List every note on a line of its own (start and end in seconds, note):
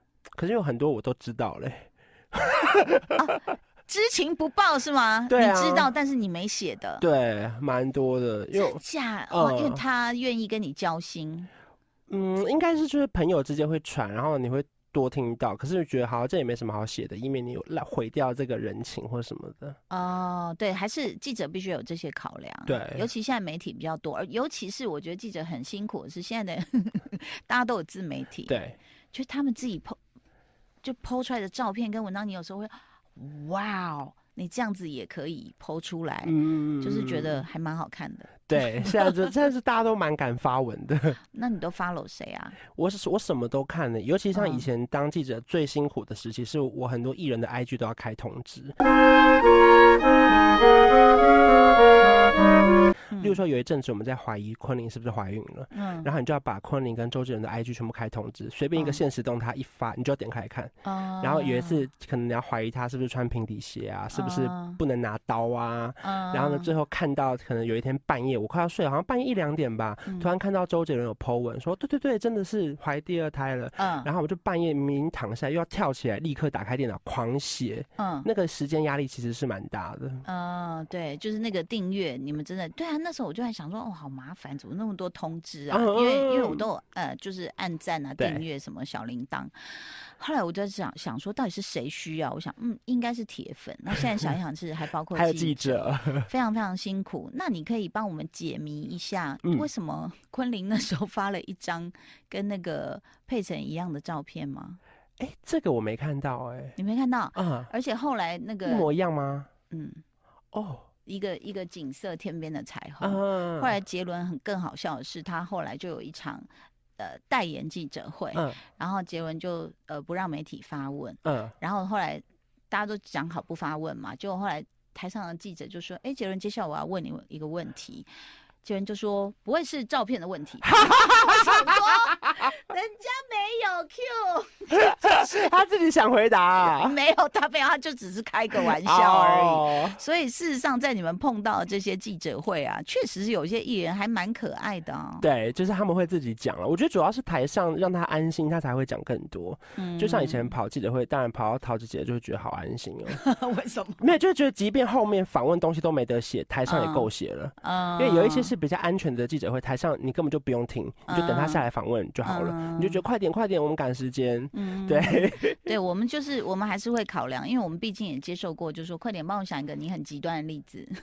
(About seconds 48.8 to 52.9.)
48.80 49.40 C4
48.80 49.38 D#4
48.80 49.42 C5
48.80 49.39 G#5
49.39 50.00 A#3
49.39 49.99 F4
49.39 49.98 C#5
49.39 49.97 A#5
49.98 50.28 C4
49.98 50.57 D#4
49.98 51.14 D#5
49.98 50.58 G#5
50.28 50.58 G#3
50.57 50.88 A#3
50.57 51.73 G#4
50.57 51.16 F#5
50.89 51.18 C4
51.16 51.46 C#4
51.16 52.91 C#5
51.16 52.32 F5
51.46 51.75 C4
51.76 52.01 A#3
51.76 52.33 A#4
52.01 52.30 G#3
52.33 52.93 G3
52.33 52.62 D#4
52.33 52.62 D#5
52.62 52.93 F4
52.62 52.91 C#5